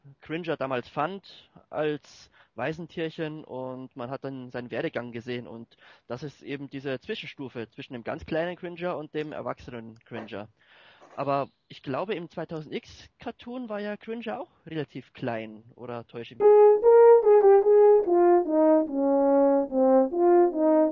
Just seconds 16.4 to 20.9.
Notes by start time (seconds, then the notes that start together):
16.40 G#4
16.82 A#4
17.23 G#4
17.41 G4
17.62 G#4
18.06 F4
18.45 D#4
18.87 C#4
19.69 C4
20.11 F4
20.52 D#4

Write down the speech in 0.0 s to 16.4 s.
Cringer damals fand als Waisentierchen und man hat dann seinen Werdegang gesehen und das ist eben diese Zwischenstufe zwischen dem ganz kleinen Cringer und dem erwachsenen Cringer. Aber ich glaube im 2000X Cartoon war ja Cringer auch relativ klein, oder täusche ich